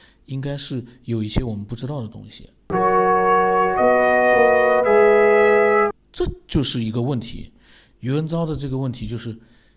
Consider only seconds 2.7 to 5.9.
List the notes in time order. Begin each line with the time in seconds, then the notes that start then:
2.70 F#3 F#4 A#4 C#5
3.76 B3 B4 D#5
4.33 A#3
4.84 G#3 G#4 E5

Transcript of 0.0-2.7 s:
应该是有一些我们不知道的东西，